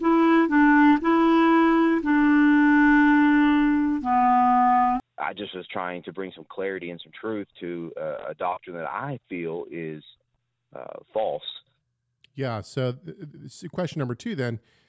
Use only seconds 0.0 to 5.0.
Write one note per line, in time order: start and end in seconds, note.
0.00 0.48 E4
0.48 0.98 D4
1.01 2.01 E4
2.02 4.01 D4
4.01 5.00 B3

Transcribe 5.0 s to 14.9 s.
I just was trying to bring some clarity and some truth to uh, a doctrine that I feel is uh, false. Yeah. So, question number two then